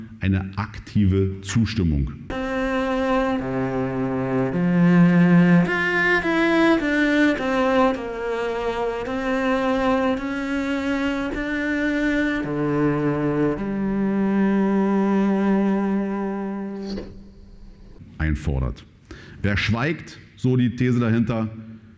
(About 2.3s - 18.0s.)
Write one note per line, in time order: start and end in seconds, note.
2.30 3.40 C4
3.40 4.52 C3
4.52 5.66 F3
5.66 6.22 F4
6.22 6.79 E4
6.80 7.36 D4
7.38 7.94 C4
7.94 9.06 A#3
9.06 10.17 C4
10.17 11.31 C#4
11.34 12.44 D4
12.44 13.57 D3
13.57 16.96 G3